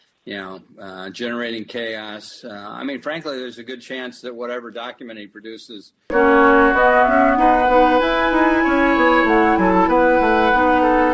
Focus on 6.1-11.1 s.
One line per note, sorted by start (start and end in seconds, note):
6.10 6.72 A#3
6.10 6.74 C#4
6.10 7.38 F#4
6.10 6.73 C#5
6.72 7.04 B3
6.72 7.69 B3
6.72 7.03 D#5
7.03 7.37 C#4
7.03 7.35 E5
7.37 7.67 D#4
7.37 8.64 B4
7.37 7.99 F#5
7.67 7.99 B3
7.67 8.00 D#4
7.99 10.52 E4
7.99 8.31 E4
7.99 9.25 G#5
8.31 8.63 D#4
8.64 8.96 C#4
8.64 9.58 C#5
8.96 9.23 B3
9.23 9.55 A3
9.23 9.56 F#5
9.56 9.87 F#3
9.56 9.88 A4
9.56 9.71 G#5
9.73 9.89 A5
9.87 10.19 B3
9.87 10.82 B4
9.87 11.14 F#5
10.20 10.52 A3
10.52 11.14 B3
10.52 11.14 D#4
10.82 11.14 A4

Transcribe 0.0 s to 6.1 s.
you know, uh, generating chaos. Uh, I mean, frankly, there's a good chance that whatever document he produces